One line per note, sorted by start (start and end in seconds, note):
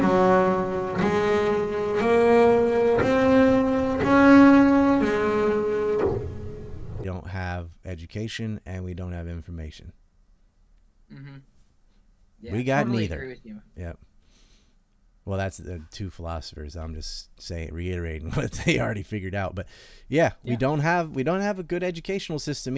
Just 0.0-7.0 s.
0.00 1.00 F#3
1.01 2.00 G#3
2.00 3.00 A#3
3.01 4.01 C4
4.03 5.00 C#4
5.00 6.00 G#3